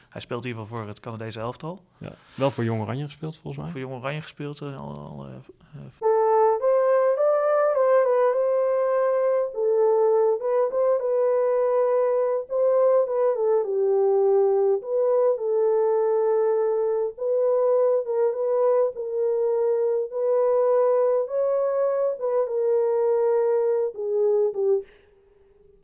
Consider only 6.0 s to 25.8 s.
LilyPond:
\new Staff \with { instrumentName = "horn" } { \time 4/4 \tempo 4 = 102 a'4 c''4 d''4 c''8 b'8 | c''2 a'4. b'8 | c''8 b'2~ b'8 c''4 | b'8 a'8 g'2 b'4 |
a'2. b'4~ | b'8 ais'8 b'4 ais'2 | b'2 cis''4. b'8 | ais'2~ ais'8 gis'4 g'8 | }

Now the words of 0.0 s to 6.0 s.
Hij speelt in ieder geval voor het Canadese elftal. Ja. Wel voor Jong Oranje gespeeld, volgens mij. Voor Jong Oranje gespeeld, en al, al eh, eh,